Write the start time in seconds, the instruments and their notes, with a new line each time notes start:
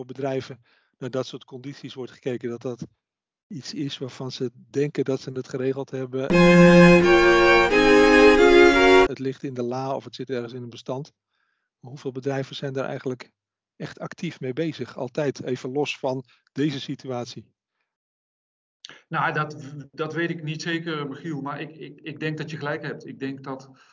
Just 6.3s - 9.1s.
6.30 cello F3, viola F4, violin C5 G#5
7.03 cello A#3, violin C#5 G5
7.68 cello C4, viola D#4, violin G#4 G#5
8.37 cello C#4, viola F4, violin F5
8.74 viola F#4, violin A#4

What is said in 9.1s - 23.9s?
Het ligt in de la of het zit ergens in een bestand. Hoeveel bedrijven zijn daar eigenlijk echt actief mee bezig? Altijd even los van deze situatie. Nou, dat, dat weet ik niet zeker, Michiel. Maar ik, ik, ik denk dat je gelijk hebt. Ik denk dat